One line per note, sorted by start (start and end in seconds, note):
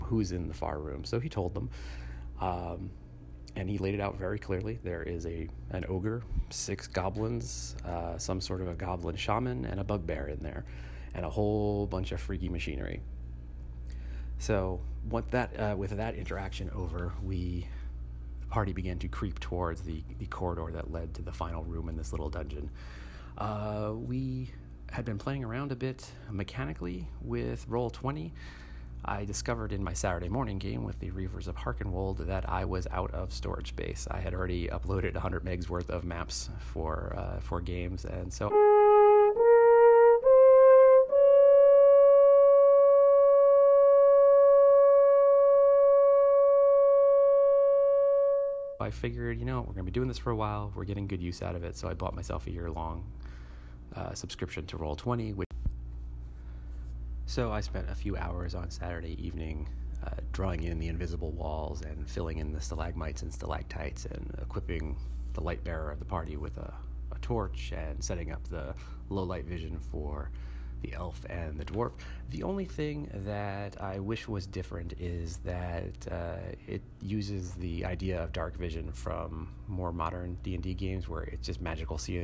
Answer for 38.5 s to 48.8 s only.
38.50 39.34 G#4
39.36 40.21 A#4
40.22 41.08 C5
41.08 48.80 C#5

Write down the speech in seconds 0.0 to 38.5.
Who's in the far room? So he told them, um, and he laid it out very clearly. There is a an ogre, six goblins, uh, some sort of a goblin shaman, and a bugbear in there, and a whole bunch of freaky machinery. So, what that uh, with that interaction over, we party began to creep towards the, the corridor that led to the final room in this little dungeon. Uh, we had been playing around a bit mechanically with Roll20. I discovered in my Saturday morning game with the Reavers of Harkenwold that I was out of storage space. I had already uploaded 100 megs worth of maps for uh, for games, and so